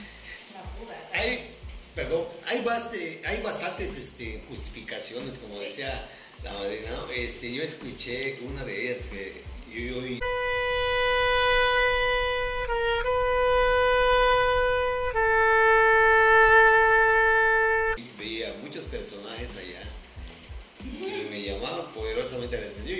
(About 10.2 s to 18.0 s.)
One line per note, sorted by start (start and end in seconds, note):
10.20 12.67 B4
12.68 13.03 A#4
13.04 15.13 B4
15.13 17.96 A4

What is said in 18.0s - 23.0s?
veía muchos personajes allá que me llamaban poderosamente la atención.